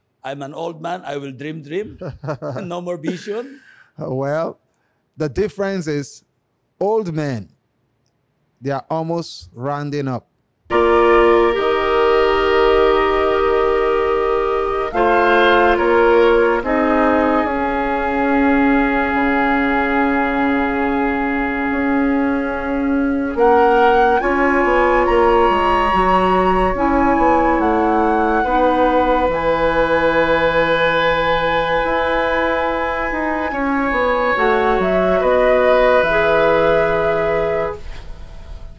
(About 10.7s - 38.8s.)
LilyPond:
<<
  \new Staff \with { instrumentName = "flute" } { \time 4/4 \tempo 4 = 71 d''4 dis''2.~ | dis''4 f''4 cis''4 dis''4 | f''1~ | f''2. fis''4 |
gis''4 ais''2 gis''4 | fis''2 gis''2~ | gis''1 | fis''8 e''8 dis''4 e''2 | }
  \new Staff \with { instrumentName = "oboe" } { \time 4/4 ais'1~ | ais'4 c''4 ais'4 gis'4~ | gis'1~ | gis'2. ais'4 |
cis''1~ | cis''4 b'2.~ | b'2. cis''4~ | cis''4 b'2. | }
  \new Staff \with { instrumentName = "clarinet" } { \time 4/4 f'4 g'2.~ | g'4 f'2 dis'4 | cis'1~ | cis'1 |
f'2 fis'4 e'4~ | e'4 dis'4 e'2~ | e'1 | fis'2 gis'2 | }
  \new Staff \with { instrumentName = "bassoon" } { \time 4/4 ais4 dis2.~ | dis4 a4 ais4 c'4 | cis'2 cis2~ | cis4 cis'2 ais4 |
cis'8 b8 ais8 gis8 fis4 cis'8 b8 | a4 b4 e2~ | e4 e'4. dis'8 cis'8 b8 | a8 fis8 b4 e2 | }
>>